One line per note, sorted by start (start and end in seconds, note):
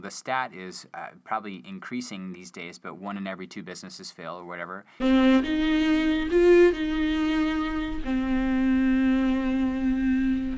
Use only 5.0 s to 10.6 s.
5.00 5.42 C4
5.43 6.29 D#4
6.30 6.72 F4
6.72 8.01 D#4
8.04 10.57 C4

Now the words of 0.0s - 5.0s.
the stat is uh, probably increasing these days, but one in every two businesses fail or whatever.